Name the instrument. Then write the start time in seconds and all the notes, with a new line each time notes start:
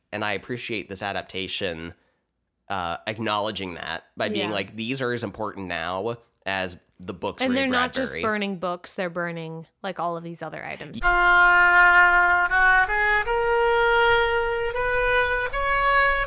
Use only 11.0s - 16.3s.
oboe
11.02 F4
12.49 F#4
12.88 G#4
13.25 A#4
14.73 B4
15.52 C#5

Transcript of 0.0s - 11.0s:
And I appreciate this adaptation uh, acknowledging that by being Yeah. like, these are as important now as the books. And Ray they're not just burning books, they're burning like all of these other items.